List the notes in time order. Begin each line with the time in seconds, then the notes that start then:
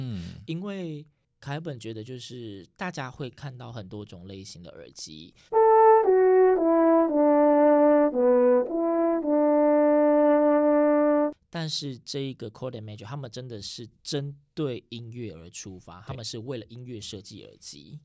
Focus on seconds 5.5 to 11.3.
5.52 A4
6.04 F#4
6.56 E4
7.08 D4
8.12 B3
8.68 E4
9.22 D4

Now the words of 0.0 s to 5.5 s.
嗯，因为凯本觉得，就是大家会看到很多种类型的耳机。